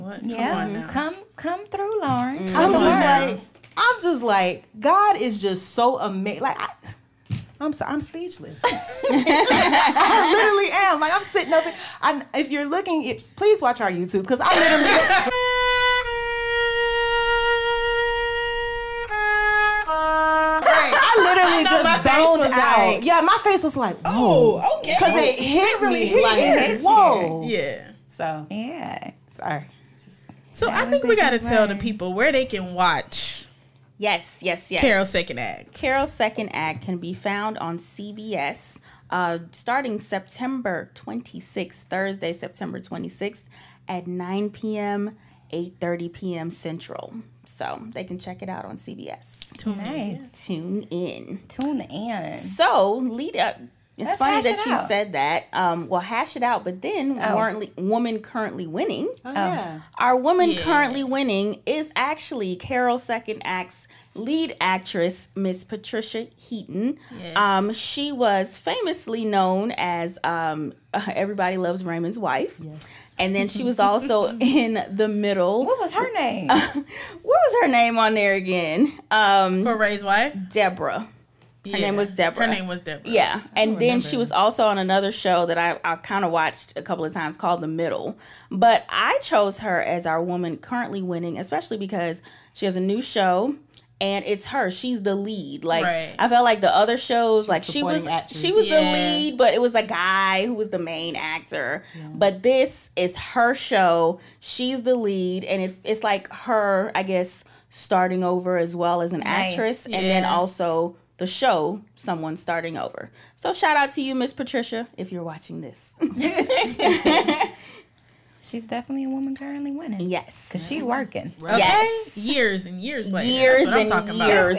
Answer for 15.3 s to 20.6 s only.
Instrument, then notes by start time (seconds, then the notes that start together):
oboe
15.30 B4
16.04 A#4
19.09 G#4
19.86 D#4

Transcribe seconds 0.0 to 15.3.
What? Come Yeah, now. come come through, Lauren. Mm. i'm just like i'm just like god is just so amazing like I, I'm sorry, I'm speechless. I literally am. Like I'm sitting up. I, if you're looking, it, please watch our YouTube because I literally,